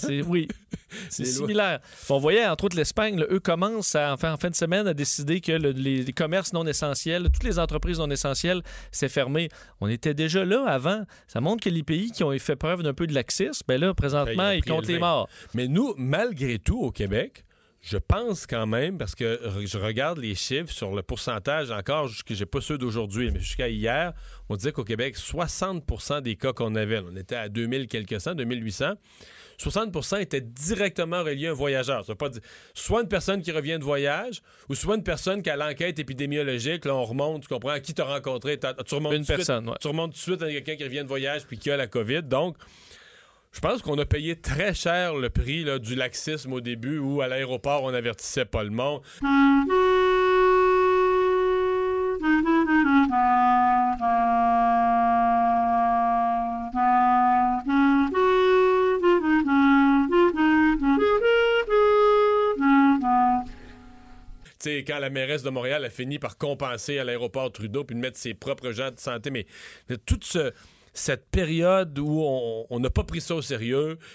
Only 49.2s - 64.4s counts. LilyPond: \new Staff \with { instrumentName = "clarinet" } { \time 4/4 \tempo 4 = 135 cis'4 fis'2.~ | fis'2~ fis'8. dis'8 e'8 dis'16~ | dis'16 cis'8 b2 ais4~ ais16~ | ais1~ |
ais4 b2 cis'4 | fis'2 f'8 dis'8 cis'4~ | cis'8 f'8 dis'4 cis'8 gis'8 ais'4 | gis'2 cis'4 b4 | }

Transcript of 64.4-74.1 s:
quand la mairesse de Montréal a fini par compenser à l'aéroport Trudeau puis de mettre ses propres gens de santé, mais toute cette période où on n'a pas pris ça au sérieux,